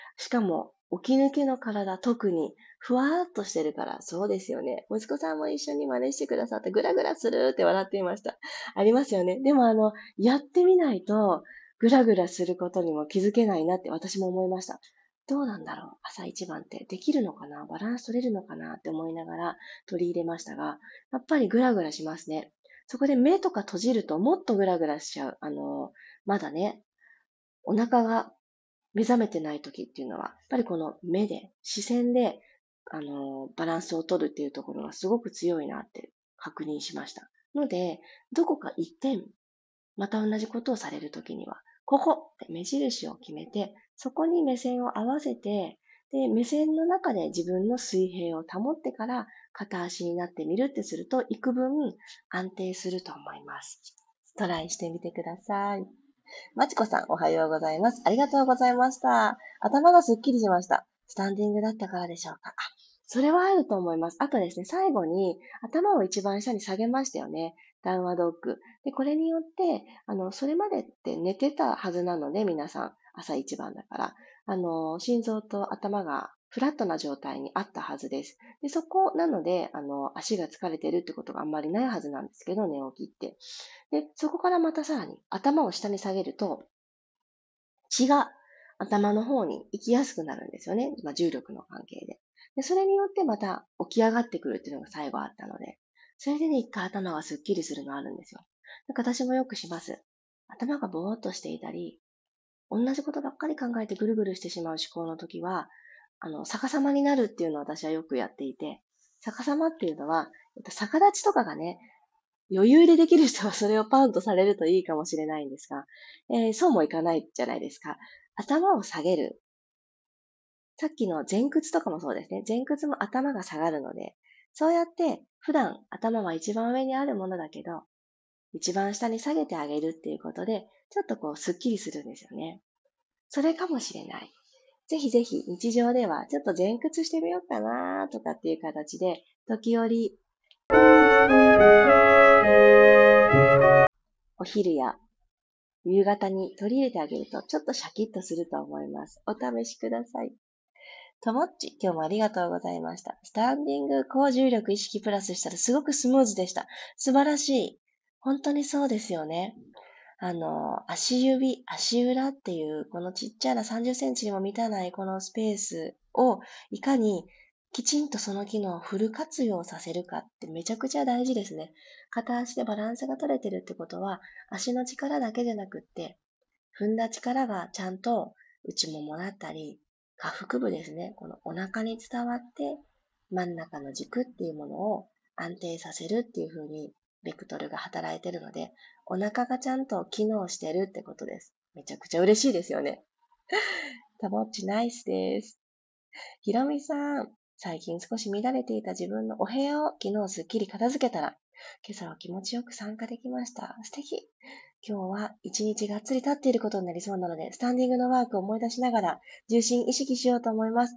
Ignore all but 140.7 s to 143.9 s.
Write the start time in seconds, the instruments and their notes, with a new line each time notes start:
140.70 tuba D#4, trombone A4, horn C5, trumpet F#5
140.99 tuba C#4, horn C#5
141.28 tuba C4, trombone G#4, horn D#5, trumpet G#5
141.57 tuba G#3, trumpet F#5
141.83 tuba C#4, horn C#5, trumpet E5
142.41 tuba G#3, horn C5, trumpet D#5
143.28 tuba C#3, horn C#5, trumpet E5
143.60 trombone F#4, trumpet D#5